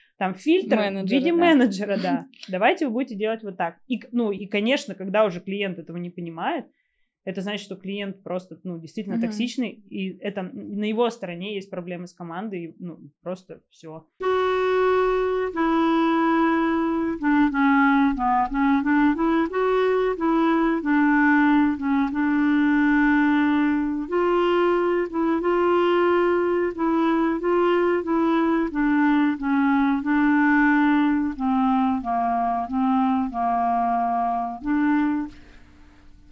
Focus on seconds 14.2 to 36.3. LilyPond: \new Staff \with { instrumentName = "clarinet" } { \time 4/4 \tempo 4 = 91 fis'2 e'2~ | e'8 d'8 cis'4 b8 cis'8 d'8 e'8 | fis'4 e'4 d'4. cis'8 | d'2. f'4~ |
f'8 e'8 f'2 e'4 | f'4 e'4 d'4 cis'4 | d'2 c'4 ais4 | c'4 ais2 d'4 | }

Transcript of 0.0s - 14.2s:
там фильтр менеджера, в виде да. менеджера, да. Давайте вы будете делать вот так. И, ну, и, конечно, когда уже клиент этого не понимает, это значит, что клиент просто, ну, действительно uh-huh. токсичный, и это на его стороне есть проблемы с командой, ну, просто все.